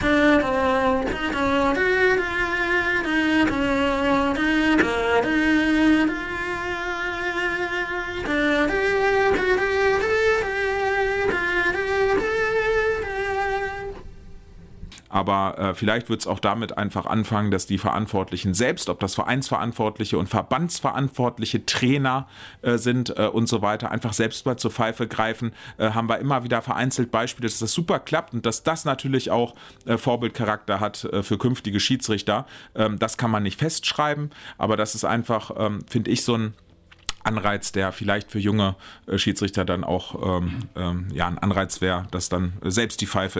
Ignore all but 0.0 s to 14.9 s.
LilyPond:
\new Staff \with { instrumentName = "cello" } { \time 4/4 \tempo 4 = 138 d'4 c'4. dis'8 cis'4 | fis'4 f'2 dis'4 | cis'2 dis'4 ais4 | dis'2 f'2~ |
f'2. d'4 | g'4. fis'8 g'4 a'4 | g'2 f'4 g'4 | a'2 g'2 | }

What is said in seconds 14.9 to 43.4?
Aber vielleicht wird es auch damit einfach anfangen, anfangen, dass die Verantwortlichen selbst, ob das Vereinsverantwortliche und Verbandsverantwortliche Trainer äh, sind äh, und so weiter, einfach selbst mal zur Pfeife greifen, äh, haben wir immer wieder vereinzelt Beispiele, dass das super klappt und dass das natürlich auch äh, Vorbildcharakter hat äh, für künftige Schiedsrichter. Ähm, das kann man nicht festschreiben, aber das ist einfach, ähm, finde ich, so ein Anreiz, der vielleicht für junge äh, Schiedsrichter dann auch ähm, ähm, ja, ein Anreiz wäre, dass dann selbst die Pfeife